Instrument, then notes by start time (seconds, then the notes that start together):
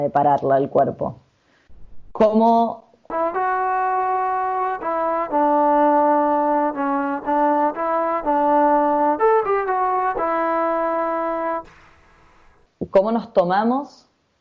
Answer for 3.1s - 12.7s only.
trombone
3.10 E4
3.34 F#4
4.81 E4
5.30 D4
6.74 C#4
7.25 D4
7.75 E4
8.24 D4
9.19 A4
9.45 G4
9.67 F#4
10.18 E4